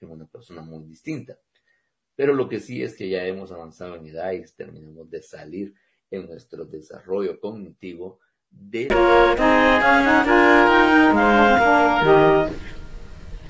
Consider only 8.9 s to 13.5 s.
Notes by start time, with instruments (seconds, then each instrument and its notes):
8.90 cello A#3, saxophone F4, oboe A#4, clarinet C#5
9.36 cello C4, saxophone D#4, oboe G#4, clarinet D#5
9.77 saxophone C#4, cello C#4, clarinet F5
10.03 saxophone D#4, clarinet F#5
10.24 cello D4, saxophone F4, oboe A#4, clarinet G#5
10.66 cello D#4, clarinet G5
10.91 saxophone D#4
11.11 cello G#3, clarinet F5
11.18 oboe C5
11.34 saxophone D4
11.47 saxophone C4
11.59 cello A#3, saxophone D4, oboe A#4
12.01 cello D#3, saxophone G4, clarinet D#5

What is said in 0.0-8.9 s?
en una persona muy distinta. Pero lo que sí es que ya hemos avanzado en edad y terminamos de salir en nuestro desarrollo cognitivo de